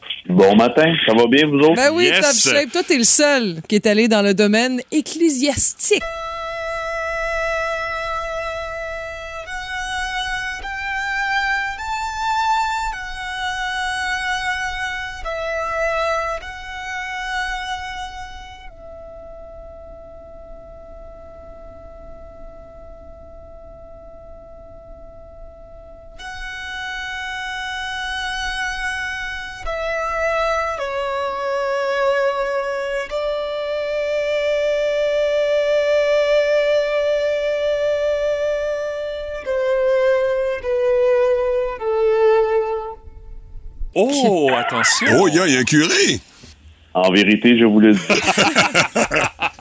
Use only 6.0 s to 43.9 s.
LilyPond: \new Staff \with { instrumentName = "violin" } { \time 4/4 \tempo 4 = 52 e''2. fis''4 | g''4 a''4 fis''2 | e''4 fis''2 e''4~ | e''1~ |
e''4. fis''2~ fis''8~ | fis''8 e''4 cis''2 d''8~ | d''1~ | d''4 c''4 b'4 a'4 | }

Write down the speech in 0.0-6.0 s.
Bon matin, ça va bien vous autres? Ben oui, Yes. top shape. Toi, t'es le seul qui est allé dans le domaine ecclésiastique.